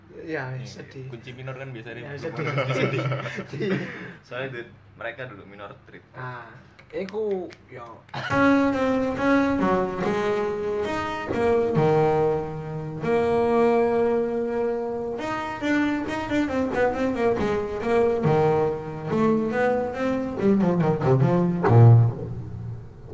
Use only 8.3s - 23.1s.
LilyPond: \new Staff \with { instrumentName = "double bass" } { \time 4/4 \tempo 4 = 139 cis'4 c'4 cis'4 fis4 | gis2 dis'4 ais4 | dis2. ais4~ | ais1 |
dis'4 d'4 dis'8 d'8 c'8 b8 | c'8 ais8 gis4 ais4 dis4~ | dis4 a4 b4 c'4 | g8 f8 dis8 c8 f4 ais,4 | }